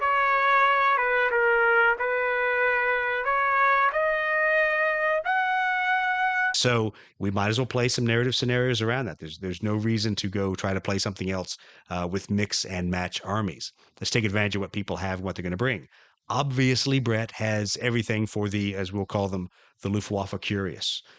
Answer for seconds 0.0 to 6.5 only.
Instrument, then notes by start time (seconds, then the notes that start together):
trumpet
0.00 C#5
0.97 B4
1.31 A#4
1.98 B4
3.25 C#5
3.92 D#5
5.24 F#5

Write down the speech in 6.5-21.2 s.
So we might as well play some narrative scenarios around that. There's there's no reason to go try to play something else uh, with mix and match armies. Let's take advantage of what people have, and what they're going to bring. Obviously, Brett has everything for the, as we'll call them, the Luftwaffe curious.